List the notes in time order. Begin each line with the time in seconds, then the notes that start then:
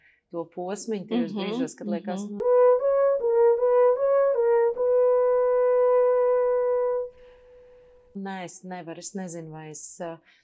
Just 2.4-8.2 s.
2.40 B4
2.79 C#5
3.20 A#4
3.57 B4
3.96 C#5
4.34 A#4
4.76 B4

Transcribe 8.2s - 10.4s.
nu nē, es nevaru, es nezinu, vai es uh,